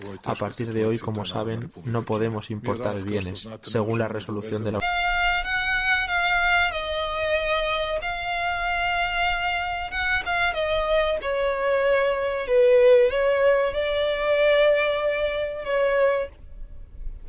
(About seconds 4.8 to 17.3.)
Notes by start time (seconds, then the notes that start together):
4.80 F5
5.44 F#5
6.07 F5
6.71 D#5
8.01 F5
9.91 F#5
10.25 F5
10.53 D#5
11.21 C#5
12.47 B4
13.10 C#5
13.73 D5
15.65 C#5